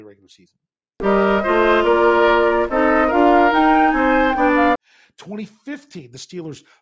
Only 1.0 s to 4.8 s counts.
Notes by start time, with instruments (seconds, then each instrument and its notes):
1.00 bassoon G3, clarinet G4, oboe A#4, flute D#5
1.43 bassoon A3, clarinet F4, oboe C5
1.83 bassoon A#3, oboe A#4, flute D5
2.69 bassoon C4, clarinet D#4, oboe A4, flute D#5
3.07 bassoon D4, clarinet F4, oboe A#4, flute F5
3.50 clarinet D#4, bassoon D#4, flute G5
3.91 bassoon C4, oboe C5, flute G#5
4.30 bassoon B3, clarinet D4, flute G5
4.36 oboe D5
4.55 flute F5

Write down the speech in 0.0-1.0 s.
the regular season.